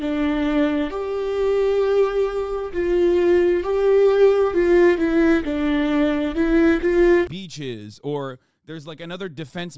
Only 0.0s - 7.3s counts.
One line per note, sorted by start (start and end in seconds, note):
0.00 0.90 D4
0.90 2.72 G4
2.72 3.63 F4
3.63 4.53 G4
4.53 4.98 F4
4.98 5.43 E4
5.44 6.35 D4
6.35 6.80 E4
6.81 7.27 F4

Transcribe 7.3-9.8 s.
beaches, or there's like another defense